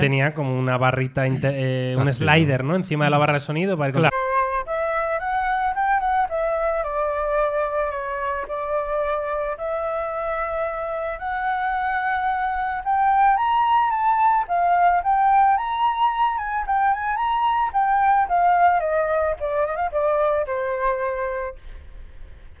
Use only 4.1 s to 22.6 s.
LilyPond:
\new Staff \with { instrumentName = "flute" } { \time 4/4 \tempo 4 = 110 c''4 e''4 fis''4 g''8 fis''8 | e''4 d''2 cis''4 | d''2 e''2~ | e''4 fis''2. |
g''4 ais''4 a''4 f''4 | g''4 ais''4. gis''8 g''8 gis''8 | ais''4 g''4 f''4 dis''4 | d''8 dis''16 f''16 d''4 c''2 | }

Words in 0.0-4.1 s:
tenía como una barrita, eh, un slider, ¿no? Encima de la barra de sonido para ir Claro.